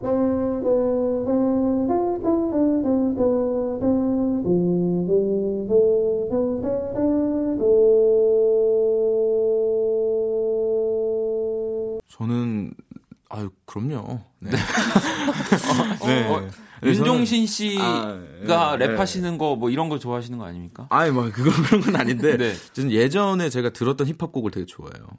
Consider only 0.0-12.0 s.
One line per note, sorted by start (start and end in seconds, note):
0.02 0.63 C4
0.63 1.26 B3
1.26 1.89 C4
1.89 2.20 F4
2.24 2.51 E4
2.51 2.83 D4
2.83 3.15 C4
3.17 3.80 B3
3.80 4.44 C4
4.44 5.07 F3
5.07 5.68 G3
5.68 6.30 A3
6.30 6.61 B3
6.63 6.94 C#4
6.94 7.58 D4
7.59 12.00 A3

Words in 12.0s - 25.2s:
저는 아유 그럼요. 네. 네. 어, 윤종신 씨 가 아, 네. 랩하시는 거 뭐 이런 거 좋아하시는 거 아닙니까? 아니 뭐 그건 그런 건 아닌데 네. 저는 예전에 제가 들었던 힙합 곡을 되게 좋아해요.